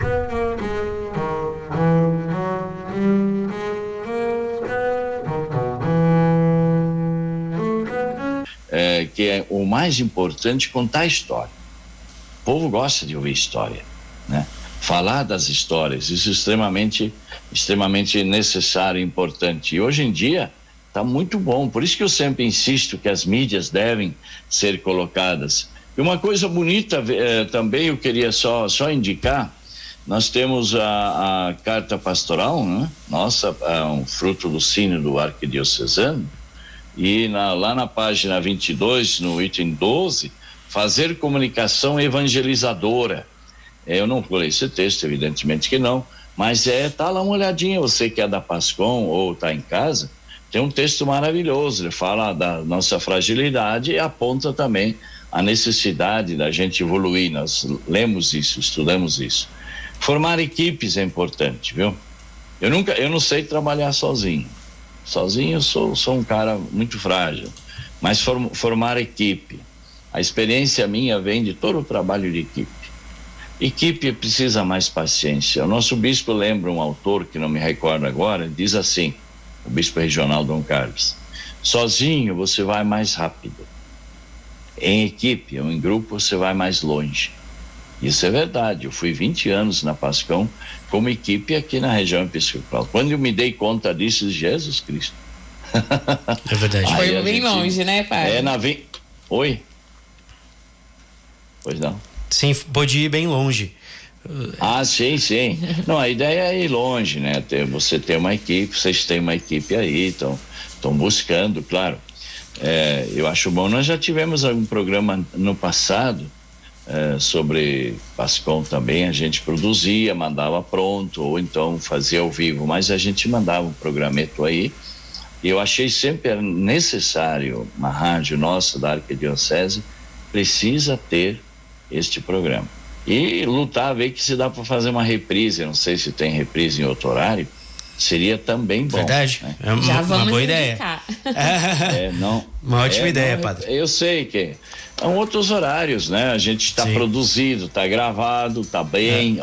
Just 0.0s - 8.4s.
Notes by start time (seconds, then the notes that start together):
0.02 B3
0.29 A#3
0.60 G#3
1.15 D#3
1.74 E3
2.31 F#3
2.91 G3
3.50 G#3
4.05 A#3
4.68 B3
5.26 D#3
5.53 B2
5.83 E3
7.58 A3
7.88 B3
8.17 C#4